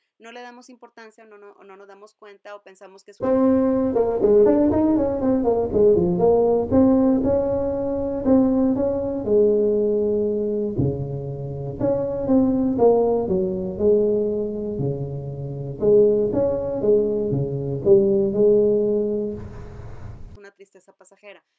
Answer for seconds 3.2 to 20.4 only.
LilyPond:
\new Staff \with { instrumentName = "tuba" } { \time 4/4 \tempo 4 = 119 c'4. ais8 gis8 d'8 dis'8 cis'8 | c'8 ais8 gis8 f8 ais4 c'4 | cis'2 c'4 cis'4 | gis2. cis4~ |
cis4 cis'4 c'4 ais4 | fis4 gis2 cis4~ | cis4 gis4 cis'4 gis4 | cis4 g4 gis2 | }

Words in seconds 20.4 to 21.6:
una tristeza pasajera.